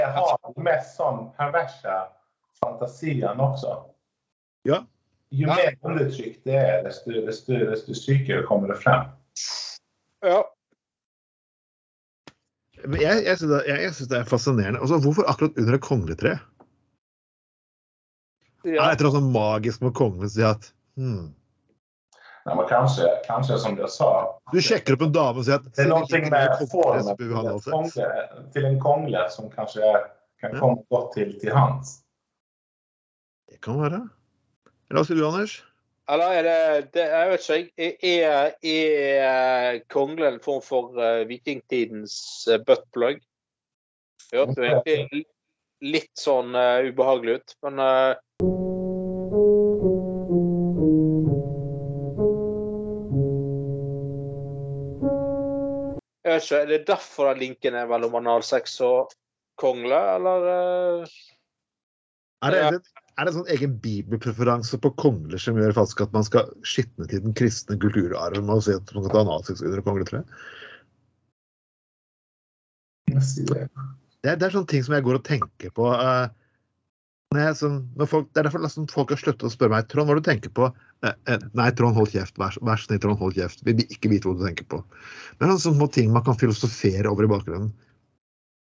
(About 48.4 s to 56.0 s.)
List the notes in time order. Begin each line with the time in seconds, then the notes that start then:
48.40 F#3
49.30 G#3
49.81 F#3
50.28 F3
50.78 D#3
51.25 C#3
52.17 G#3
53.11 C#3
55.01 C#4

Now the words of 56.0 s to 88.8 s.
jeg vet ikke, er det derfor den linken er mellom analsex og kongle, eller Uh, Er det, er det, en sånn egen bibelpreferanse på kongler som gjør faktisk at man skal skitne til den kristne kulturarven med å si at man kan ta analsex under kongle, tror ser det. Det er, det er sånne ting som jeg går og tenker på. eh, når jeg, når folk, det er derfor liksom, folk har sluttet å spørre meg Trond, hva du tenker på? Eh, eh, nei, Trond, hold kjeft. Vær, vær så snill, Trond, hold kjeft. Vi vil ikke vite hva du tenker på. Det er sånne små ting man kan filosofere over i bakgrunnen.